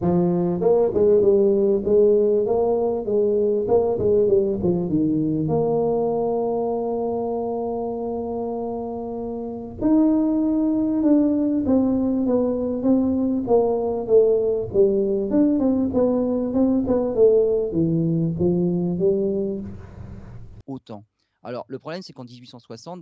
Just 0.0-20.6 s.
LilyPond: \new Staff \with { instrumentName = "tuba" } { \time 4/4 \tempo 4 = 98 f4 ais8 gis8 g4 gis4 | ais4 gis4 ais8 gis8 g8 f8 | dis4 ais2.~ | ais1 |
dis'2 d'4 c'4 | b4 c'4 ais4 a4 | g4 d'8 c'8 b4 c'8 b8 | a4 e4 f4 g4 | }